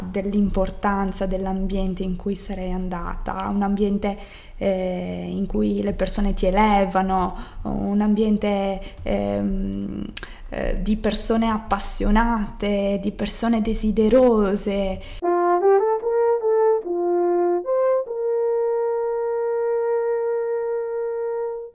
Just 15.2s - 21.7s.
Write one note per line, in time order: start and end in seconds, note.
15.22 15.61 F4
15.61 15.79 G4
15.79 15.99 A4
16.02 16.40 A#4
16.40 16.81 A4
16.84 17.64 F4
17.64 18.05 C5
18.07 21.74 A#4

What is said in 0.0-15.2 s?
dell'importanza dell'ambiente in cui sarei andata, un ambiente eh, in cui le persone ti elevano, un ambiente... Ehm, eh, di persone appassionate, di persone desiderose,